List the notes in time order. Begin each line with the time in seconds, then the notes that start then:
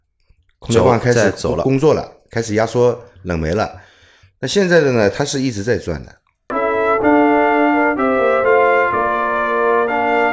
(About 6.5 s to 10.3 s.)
6.50 C#4 E4 A4 E5
7.02 D4 F5
7.73 A#4
7.96 C4 G4 C5 E5
8.18 A#3
8.42 A3 F4 F5
8.92 A#3 A#4 D5
9.87 D4 F5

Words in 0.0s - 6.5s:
空调棒开始走了工作了，开始压缩冷媒了。那现在的呢，它是一直在转的，